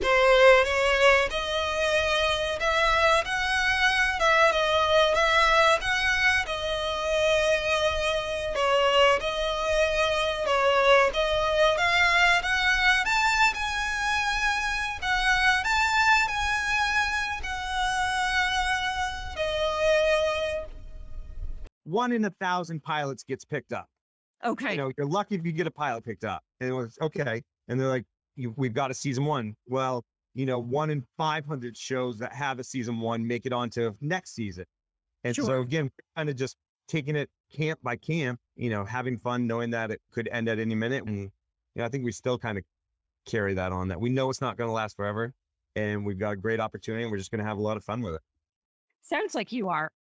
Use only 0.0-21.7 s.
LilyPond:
\new Staff \with { instrumentName = "violin" } { \time 4/4 \tempo 4 = 93 c''4 cis''4 dis''2 | e''4 fis''4. e''8 dis''4 | e''4 fis''4 dis''2~ | dis''4~ dis''16 cis''4 dis''4.~ dis''16~ |
dis''16 cis''4 dis''4 f''4 fis''8.~ | fis''16 a''8. gis''2~ gis''16 fis''8.~ | fis''16 a''4 gis''4.~ gis''16 fis''4~ | fis''2 dis''2 | }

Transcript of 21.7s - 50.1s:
one in a thousand pilots gets picked up Okay. you know, you're lucky if you get a pilot picked up. And it was okay. And they're like, we've got a season one. Well, you know, one in 500 shows that have a season one make it onto next season. And so again, kind of just taking it camp by camp, you know, having fun, knowing that it could end at any minute. And, you know, I think we still kind of carry that on that we know it's not going to last forever. And we've got a great opportunity and we're just going to have a lot of fun with it. Sounds like you are.